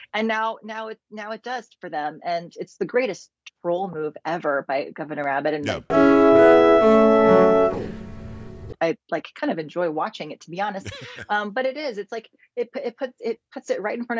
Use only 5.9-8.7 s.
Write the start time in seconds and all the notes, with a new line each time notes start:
5.90 C#4 E4 G#4 E5
6.36 B3
6.81 A3 C#4 A4
7.27 F#3